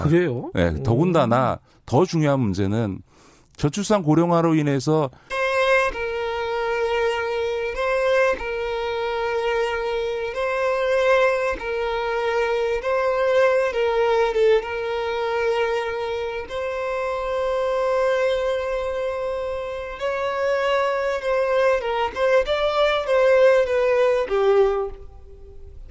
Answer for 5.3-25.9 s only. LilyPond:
\new Staff \with { instrumentName = "violin" } { \time 4/4 \tempo 4 = 98 c''4 ais'2. | c''4 ais'2.~ | ais'16 c''2 ais'4.~ ais'16~ | ais'16 c''4. ais'4 a'8 ais'8.~ |
ais'2~ ais'16 c''4.~ c''16~ | c''1 | cis''2 c''4 ais'8 c''8 | d''4 c''4 b'4 g'4 | }